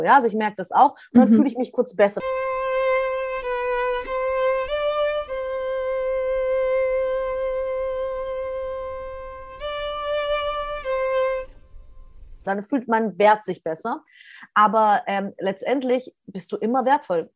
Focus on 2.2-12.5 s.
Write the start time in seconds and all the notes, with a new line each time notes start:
2.20 C5
3.42 B4
4.06 C5
4.67 D5
5.28 C5
9.59 D5
10.83 C5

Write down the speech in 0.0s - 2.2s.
Ja, also ich merke das auch. Und dann mhm. fühle ich mich kurz besser.